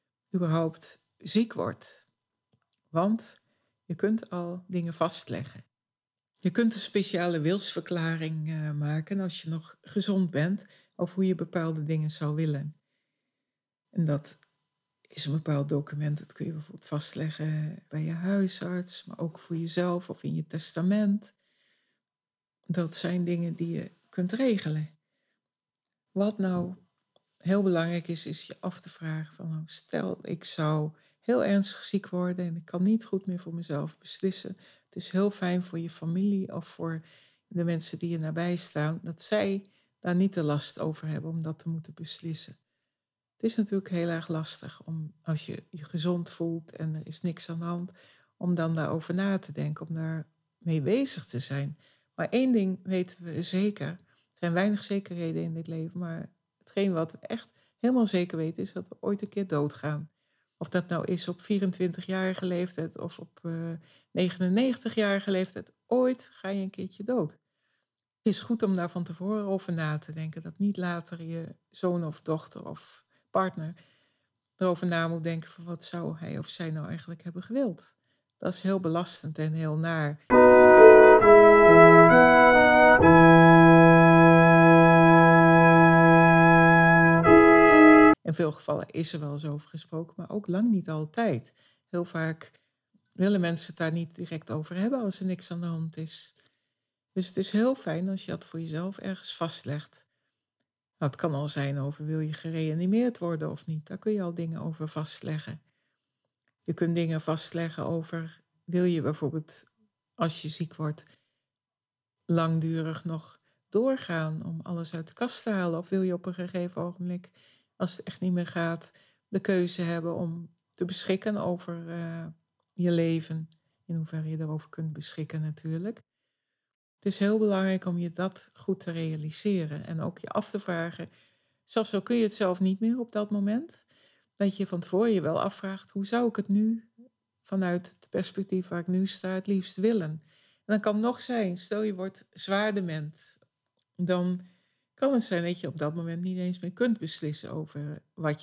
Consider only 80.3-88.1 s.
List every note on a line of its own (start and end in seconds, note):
80.30 80.75 B3
80.30 81.21 D#4
80.30 81.20 F#4
80.30 81.20 B4
80.76 81.21 A3
81.20 81.65 G#3
81.20 82.54 E4
81.20 82.09 G#4
81.20 82.09 E5
81.65 82.09 E3
82.09 82.99 B3
82.09 88.14 B4
82.09 82.99 F#5
82.54 82.98 D#4
82.99 87.25 E3
82.99 87.25 E4
82.99 87.23 G#5
87.23 87.68 E4
87.23 88.14 G#4
87.23 88.12 E5
87.68 88.13 D#4